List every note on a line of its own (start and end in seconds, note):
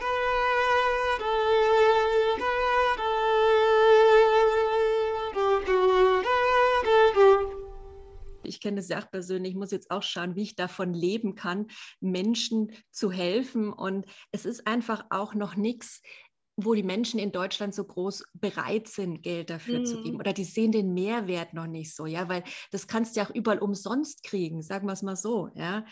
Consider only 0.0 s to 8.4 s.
0.00 1.19 B4
1.19 2.37 A4
2.39 2.96 B4
2.96 5.32 A4
5.32 5.62 G4
5.66 6.23 F#4
6.23 6.83 B4
6.85 7.14 A4
7.14 7.44 G4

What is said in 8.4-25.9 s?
Ich kenne das ja auch persönlich. Ich muss jetzt auch schauen, wie ich davon leben kann, Menschen zu helfen. Und es ist einfach auch noch nichts wo die Menschen in Deutschland so groß bereit sind, Geld dafür mhm. zu geben. Mhm. Oder die sehen den Mehrwert noch nicht so, ja, weil das kannst du ja auch überall umsonst kriegen, sagen wir es mal so, ja?